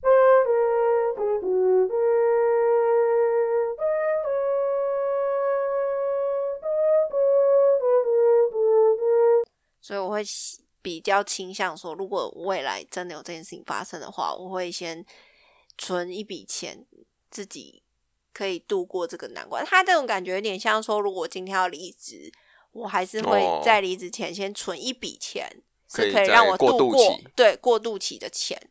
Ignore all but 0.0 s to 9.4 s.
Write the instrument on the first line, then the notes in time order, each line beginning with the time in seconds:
horn
0.03 C5
0.45 A#4
1.17 G#4
1.42 F#4
1.89 A#4
3.78 D#5
4.24 C#5
6.62 D#5
7.10 C#5
7.80 B4
8.04 A#4
8.51 A4
8.98 A#4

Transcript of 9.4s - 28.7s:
所以我会比较倾向说，如果未来真的有这件事情发生的话，我会先存一笔钱，自己可以度过这个难关。他这种感觉有点像说，如果今天要离职，我还是会哦在离职前先存一笔钱，是可以让我在过渡度过期对过渡期的钱。